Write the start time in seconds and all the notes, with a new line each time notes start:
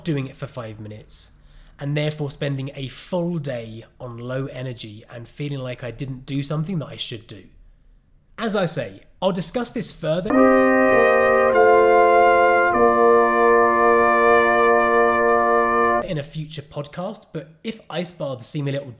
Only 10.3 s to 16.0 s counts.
10.30 C4 G4 C5 D#5
10.92 A#3
11.52 A3 F4 F5
12.72 A#3 A#4 D5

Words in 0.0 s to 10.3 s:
doing it for five minutes and therefore spending a full day on low energy and feeling like I didn't do something that I should do. As I say, I'll discuss this further